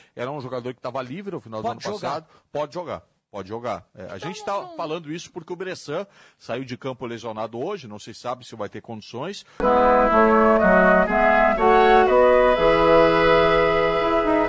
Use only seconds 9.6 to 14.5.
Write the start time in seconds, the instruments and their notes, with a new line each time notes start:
9.60 bassoon G#3, clarinet B3, oboe E4, flute B4
10.09 clarinet A3, bassoon A3, flute C#5
10.58 bassoon F#3, oboe F#4, flute D#5
11.06 bassoon G#3, clarinet B3, oboe G#4, flute E5
11.56 bassoon A3, clarinet F#4, oboe C#5, flute F#5
12.06 bassoon B3, oboe B4, flute D#5
12.55 bassoon E3, clarinet G#4, flute E5
14.00 bassoon E4
14.25 bassoon D#4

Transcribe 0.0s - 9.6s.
era um jogador que estava livre no final Pode do ano jogar. passado. Pode jogar. Pode jogar. É, a gente está falando isso porque o Bressan saiu de campo lesionado hoje, não se sabe se vai ter condições.